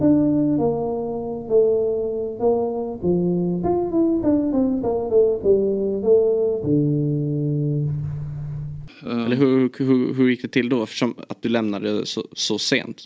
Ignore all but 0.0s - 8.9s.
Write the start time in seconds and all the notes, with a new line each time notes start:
0.00 D4
0.58 A#3
1.48 A3
2.39 A#3
3.02 F3
3.63 F4
3.91 E4
4.23 D4
4.52 C4
4.83 A#3
5.09 A3
5.43 G3
6.02 A3
6.63 D3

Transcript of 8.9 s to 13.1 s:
Ja. Eller hur, hur, hur gick det till då? Eftersom att du lämnade så, så sent.